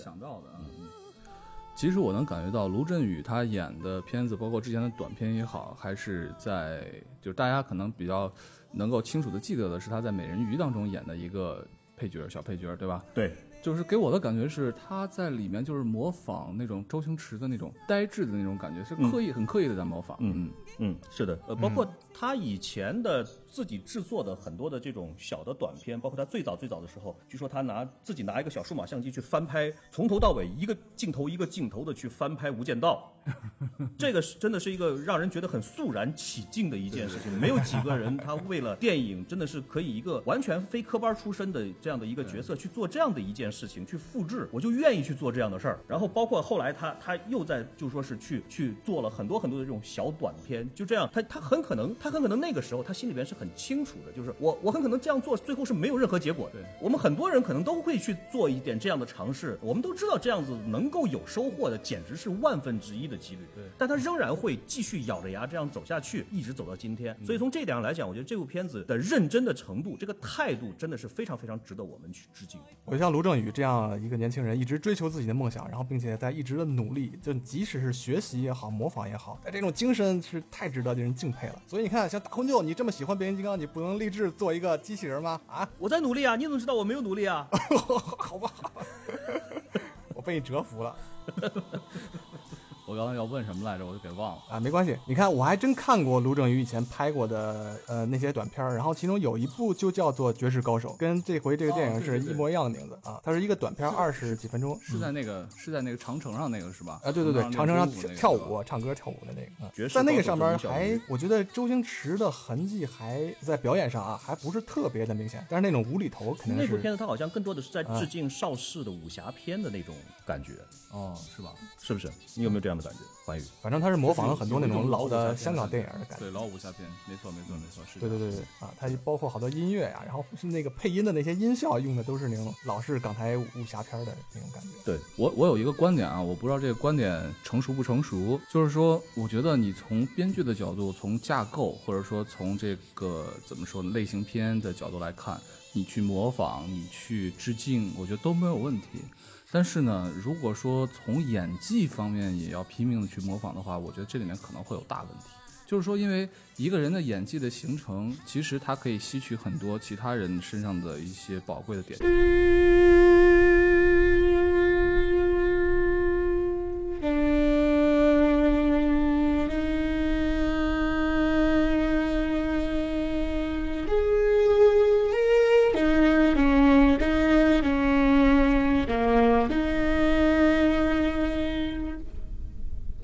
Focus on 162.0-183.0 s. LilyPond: \new Staff \with { instrumentName = "viola" } { \time 4/4 \tempo 4 = 96 f'1~ | f'1 | d'1 | dis'1~ |
dis'2. gis'4~ | gis'4 ais'4 dis'4 cis'4 | dis'4 cis'2 ais4 | dis'1 | }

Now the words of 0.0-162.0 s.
想到的。嗯，其实我能感觉到卢振宇他演的片子，包括之前的短片也好，还是在就是大家可能比较能够清楚的记得的是他在《美人鱼》当中演的一个配角，小配角，对吧？对，就是给我的感觉是他在里面就是模仿那种周星驰的那种呆滞的那种感觉，是刻意、很刻意的在模仿。嗯嗯，是的，呃，包括他以前的自己制作的很多的这种小的短片，包括他最早最早的时候，据说他拿自己拿一个小数码相机去翻拍，从头到尾一个镜头一个镜头的去翻拍《无间道》，这个是真的是一个让人觉得很肃然起敬的一件事情。没有几个人他为了电影真的是可以一个完全非科班出身的。这样的一个角色去做这样的一件事情，去复制，我就愿意去做这样的事儿。然后包括后来他他又在就说是去去做了很多很多的这种小短片，就这样，他他很可能他很可能那个时候他心里边是很清楚的，就是我我很可能这样做最后是没有任何结果的。对我们很多人可能都会去做一点这样的尝试，我们都知道这样子能够有收获的，简直是万分之一的几率。对但他仍然会继续咬着牙这样走下去，一直走到今天。所以从这一点上来讲，我觉得这部片子的认真的程度，这个态度真的是非常非常值得我们去致敬。我像卢正雨这样一个年轻人，一直追求自己的梦想，然后并且在一直的努力，就即使是学习也好，模仿也好，在这种精神是太值得令人敬佩了。所以你看，像大空舅，你这么喜欢变形金刚，你不能立志做一个机器人吗？啊，我在努力啊，你怎么知道我没有努力啊？好吧，我被你折服了。我刚才要问什么来着，我就给忘了。啊，没关系。你看，我还真看过卢正雨以前拍过的呃那些短片儿，然后其中有一部就叫做《绝世高手》，跟这回这个电影是一模一样的名字、啊。它是一个短片，二十几分钟。是在那个、是在那个长城上那个是吧？啊，对对对，长城上跳舞、唱歌、跳舞的那个，啊绝世在那个高手上边还，我觉得周星驰的痕迹还在表演上啊，还不是特别的明显，但是那种无厘头肯定是。那部片子它好像更多的是在致敬邵氏的武侠片的那种感觉，哦，是吧？是不是？你有没有这样的感觉，环宇？反正他是模仿了很多那种老的香港电影的感觉。对，老武侠片，没错，没错，没错，是。对对对对啊，它包括好多音乐呀、然后是那个配音的那些音效用的都是那种老式港台武侠片的那种感觉。对，我我有一个观点啊，我不知道这个观点成熟不成熟，就是说，我觉得你从编剧的角度，从架构，或者说从这个怎么说呢，类型片的角度来看，你去模仿，你去致敬，我觉得都没有问题。但是呢，如果说从演技方面也要拼命的去模仿的话，我觉得这里面可能会有大问题。就是说，因为一个人的演技的形成，其实他可以吸取很多其他人身上的一些宝贵的点。